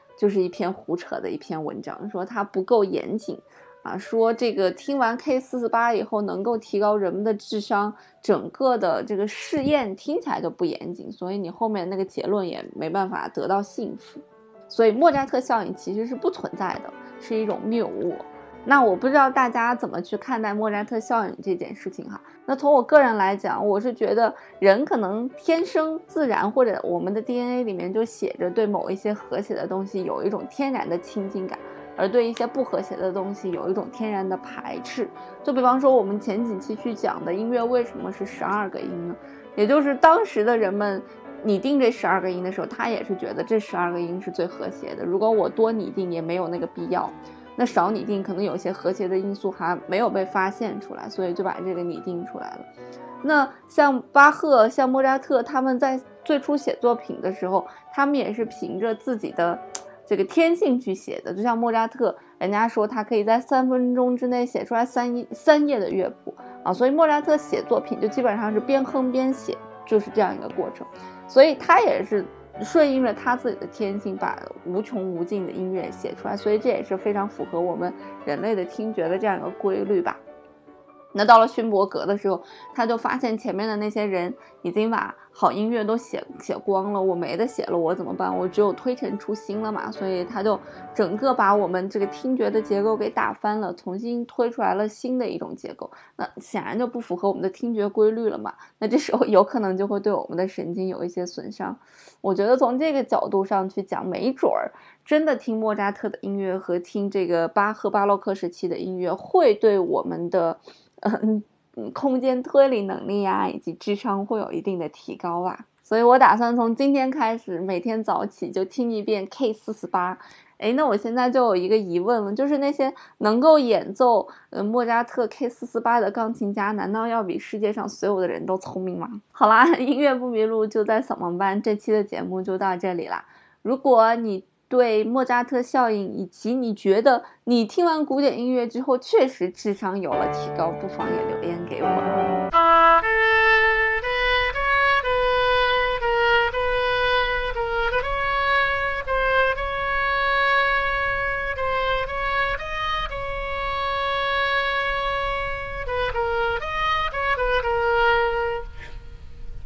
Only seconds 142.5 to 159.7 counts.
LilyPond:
\new Staff \with { instrumentName = "oboe" } { \time 4/4 \tempo 4 = 119 e'4 a'2 b'4 | cis''4 b'2 ais'4 | b'2 ais'8. b'16 cis''4~ | cis''4 c''4 cis''2~ |
cis''2 c''4 cis''4 | dis''4 cis''2.~ | cis''2~ cis''8 b'8 ais'4 | dis''4 cis''8 b'8 ais'2 | }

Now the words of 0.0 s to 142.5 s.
就是一篇胡扯的一篇文章，说它不够严谨，啊，说这个听完 K 四四八以后能够提高人们的智商，整个的这个试验听起来就不严谨，所以你后面那个结论也没办法得到信服，所以莫扎特效应其实是不存在的，是一种谬误。那我不知道大家怎么去看待莫扎特效应这件事情哈。那从我个人来讲，我是觉得人可能天生自然或者我们的 DNA 里面就写着对某一些和谐的东西有一种天然的亲近感，而对一些不和谐的东西有一种天然的排斥。就比方说我们前几期去讲的音乐为什么是十二个音呢？也就是当时的人们拟定这十二个音的时候，他也是觉得这十二个音是最和谐的。如果我多拟定也没有那个必要。那少拟定，可能有些和谐的因素还没有被发现出来，所以就把这个拟定出来了。那像巴赫、像莫扎特，他们在最初写作品的时候，他们也是凭着自己的这个天性去写的。就像莫扎特，人家说他可以在三分钟之内写出来三页三页的乐谱啊，所以莫扎特写作品就基本上是边哼边写，就是这样一个过程。所以他也是顺应着他自己的天性，把无穷无尽的音乐写出来。所以这也是非常符合我们人类的听觉的这样一个规律吧。那到了勋伯格的时候，他就发现前面的那些人已经把好音乐都写写光了，我没得写了，我怎么办？我只有推陈出新了嘛。所以他就整个把我们这个听觉的结构给打翻了，重新推出来了新的一种结构。那显然就不符合我们的听觉规律了嘛。那这时候有可能就会对我们的神经有一些损伤。我觉得从这个角度上去讲，没准儿真的听莫扎特的音乐和听这个巴赫巴洛克时期的音乐，会对我们的。嗯，嗯空间推理能力啊，以及智商会有一定的提高吧。所以我打算从今天开始，每天早起就听一遍 K 四十八。哎，那我现在就有一个疑问了，就是那些能够演奏呃莫扎特 K 四四八的钢琴家，难道要比世界上所有的人都聪明吗？好啦，音乐不迷路就在扫盲班，这期的节目就到这里啦。如果你对莫扎特效应，以及你觉得你听完古典音乐之后确实智商有了提高，不妨也留言给我。